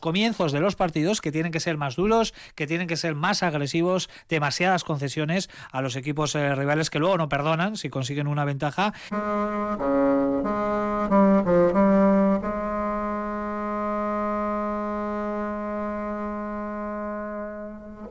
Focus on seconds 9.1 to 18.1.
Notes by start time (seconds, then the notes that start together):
9.11 G#3
9.78 C#3
10.43 G#3
11.09 G3
11.45 F3
11.72 G3
12.41 G#3